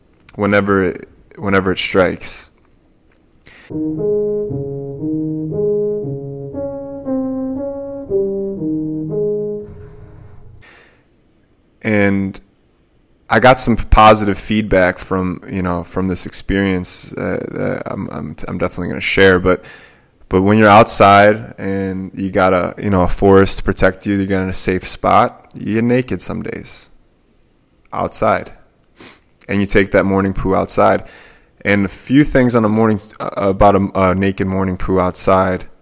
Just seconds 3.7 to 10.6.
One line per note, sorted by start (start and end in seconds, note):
3.70 3.96 D#3
3.97 4.48 G#3
4.49 4.99 C#3
4.99 5.50 D#3
5.52 6.02 G#3
6.02 6.53 C#3
6.53 7.04 C#4
7.04 7.55 C4
7.55 8.07 C#4
8.09 8.57 G3
8.57 9.08 D#3
9.10 9.61 G#3